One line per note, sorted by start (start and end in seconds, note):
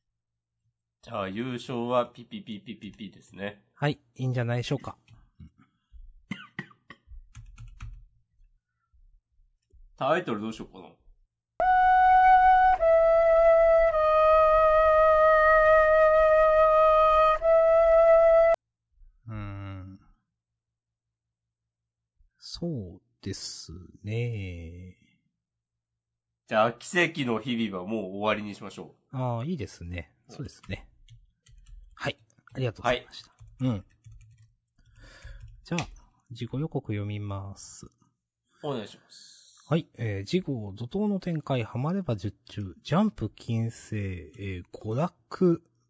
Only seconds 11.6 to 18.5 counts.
11.60 12.75 F#5
12.79 13.91 E5
13.91 17.37 D#5
17.40 18.54 E5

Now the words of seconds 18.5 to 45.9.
うーん。そうですね。じゃあ奇跡の日々はもう終わりにしましょああ、いいですね。そうですね。はい。ありがとうございました。うん。じゃあ、事後予告読みます。う。お願いします。はい。えー、事後、怒涛の展開、ハマれば十中、ジャンプ金星、えー、娯楽